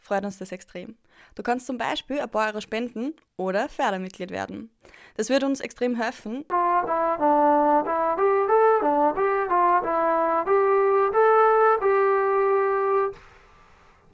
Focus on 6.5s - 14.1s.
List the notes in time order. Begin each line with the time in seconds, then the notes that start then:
6.50 F4
6.86 E4
7.18 D4
7.85 E4
8.17 G4
8.48 A4
8.81 D4
9.16 G4
9.49 F4
9.83 E4
10.46 G4
11.12 A4
11.80 G4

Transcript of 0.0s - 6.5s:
freut uns das extrem. Du kannst zum Beispiel ein paar Euro spenden oder Fördermitglied werden. Das wird uns extrem helfen,